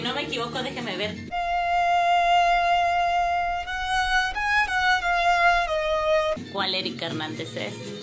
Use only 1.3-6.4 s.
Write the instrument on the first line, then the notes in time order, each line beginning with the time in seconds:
violin
1.30 F5
3.66 F#5
4.34 G#5
4.67 F#5
5.01 F5
5.67 D#5